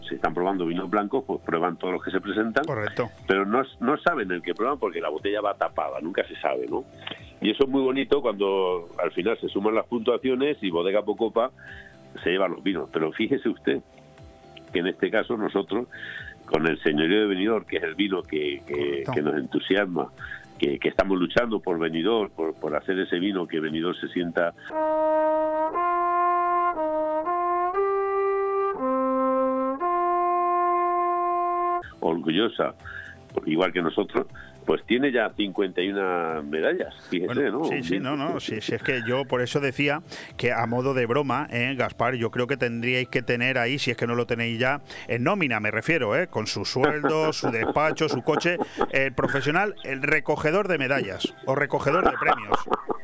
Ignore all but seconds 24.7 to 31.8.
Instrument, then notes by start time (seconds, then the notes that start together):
trombone
24.70 D#4
25.74 F4
26.75 D#4
27.24 F4
27.73 G4
28.78 C4
29.78 F4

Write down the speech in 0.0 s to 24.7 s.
Si están probando vinos blancos, pues prueban todos los que se presentan. Correcto. Pero no, no saben el que prueban porque la botella va tapada, nunca se sabe, ¿no? Y eso es muy bonito cuando al final se suman las puntuaciones y Bodega Pocopa se llevan los vinos. Pero fíjese usted que en este caso nosotros, con el señorío de Benidorm, que es el vino que, que, nos entusiasma, que, que, estamos luchando por Benidorm, por, por hacer ese vino que Benidorm se sienta